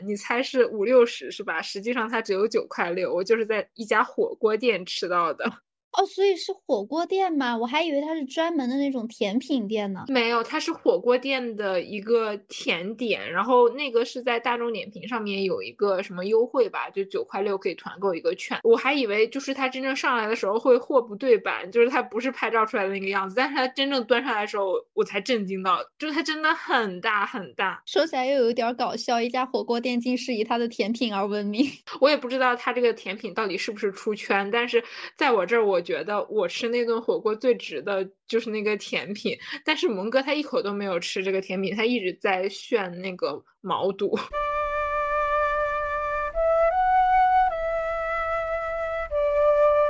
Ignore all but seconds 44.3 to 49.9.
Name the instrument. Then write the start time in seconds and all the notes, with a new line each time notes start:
flute
44.32 D5
46.33 E5
46.70 F#5
47.49 E5
49.10 D5